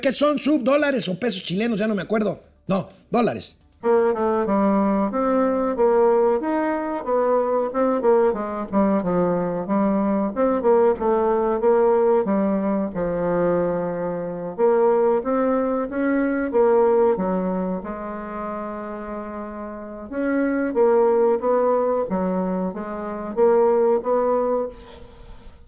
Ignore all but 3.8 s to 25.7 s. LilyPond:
\new Staff \with { instrumentName = "bassoon" } { \time 4/4 \tempo 4 = 92 ais8 a8 g4 c'4 ais4 | dis'4 b4 c'8 ais8 gis8 g8 | f4 g4 c'8 ais8 a4 | ais4 g4 f2~ |
f8 ais4 c'4 cis'4 ais8~ | ais8 fis4 gis2~ gis8~ | gis4 cis'4 ais4 b4 | fis4 gis4 ais4 b4 | }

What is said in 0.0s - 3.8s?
¿Qué son? ¿Sub dólares o pesos chilenos? Ya no me acuerdo. No, dólares.